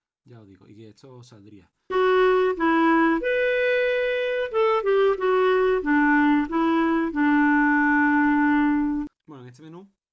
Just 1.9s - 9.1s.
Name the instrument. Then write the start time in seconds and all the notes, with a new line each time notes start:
clarinet
1.90 F#4
2.56 E4
3.20 B4
4.51 A4
4.83 G4
5.17 F#4
5.82 D4
6.48 E4
7.11 D4